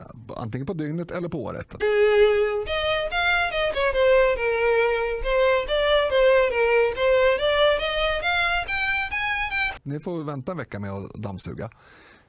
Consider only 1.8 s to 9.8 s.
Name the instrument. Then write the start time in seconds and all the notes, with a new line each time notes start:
violin
1.80 G#4
2.66 D#5
3.11 F5
3.51 D#5
3.74 C#5
3.93 C5
4.36 A#4
5.23 C5
5.68 D5
6.10 C5
6.49 A#4
6.95 C5
7.38 D5
7.79 D#5
8.22 F5
8.67 G5
9.11 G#5
9.50 G5